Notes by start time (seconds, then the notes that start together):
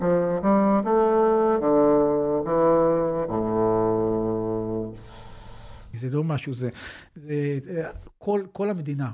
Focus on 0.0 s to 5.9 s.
0.00 F3
0.41 G3
0.84 A3
1.60 D3
2.44 E3
3.28 A2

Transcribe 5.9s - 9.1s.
זה לא משהו, זה, זה כל, כל המדינה